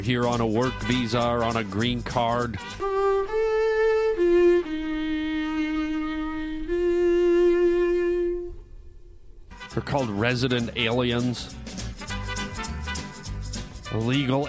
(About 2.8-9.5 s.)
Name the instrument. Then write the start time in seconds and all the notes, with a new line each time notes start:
viola
2.80 G4
3.28 A4
4.17 F4
4.64 D#4
6.68 F4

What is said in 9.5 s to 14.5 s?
They're called resident aliens. Illegal